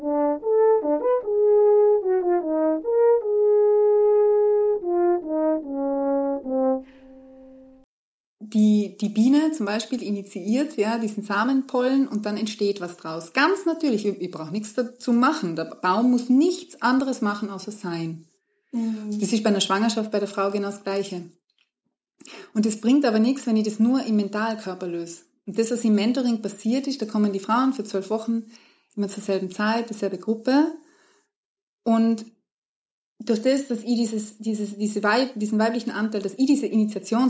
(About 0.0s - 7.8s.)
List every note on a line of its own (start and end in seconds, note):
0.00 0.40 D4
0.42 0.82 A4
0.82 1.00 D4
1.00 1.20 B4
1.23 2.02 G#4
2.02 2.21 F#4
2.21 2.41 F4
2.41 2.81 D#4
2.84 3.21 A#4
3.21 4.81 G#4
4.81 5.21 F4
5.21 5.61 D#4
5.62 6.42 C#4
6.43 6.83 C4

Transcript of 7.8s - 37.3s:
die, die Biene zum Beispiel initiiert ja, diesen Samenpollen und dann entsteht was draus. Ganz natürlich, ich, ich brauche nichts dazu machen. Der Baum muss nichts anderes machen, außer sein. Mhm. Das ist bei einer Schwangerschaft bei der Frau genau das Gleiche. Und es bringt aber nichts, wenn ich das nur im Mentalkörper löse. Und das, was im Mentoring passiert ist, da kommen die Frauen für zwölf Wochen immer zur selben Zeit, dieselbe Gruppe. Und durch das, dass ich dieses, dieses, diese Weib, diesen weiblichen Anteil, dass ich diese Initiation